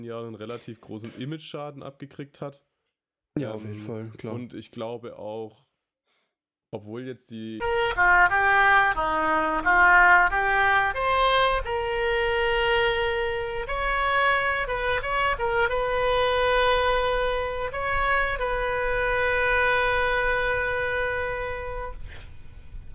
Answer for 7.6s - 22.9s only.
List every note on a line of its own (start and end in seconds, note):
7.60 7.94 A#4
7.96 8.29 F4
8.29 8.95 G4
8.95 9.62 D#4
9.64 10.30 F4
10.30 10.94 G4
10.94 11.61 C5
11.64 13.66 A#4
13.67 14.67 C#5
14.67 15.01 B4
15.02 15.36 C#5
15.38 15.69 A#4
15.69 17.71 B4
17.72 18.39 C#5
18.39 21.93 B4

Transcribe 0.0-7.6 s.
Jahren einen relativ großen Image-Schaden abgekriegt hat. Ja, auf Ähm, jeden Fall, klar. Und ich glaube auch, obwohl jetzt die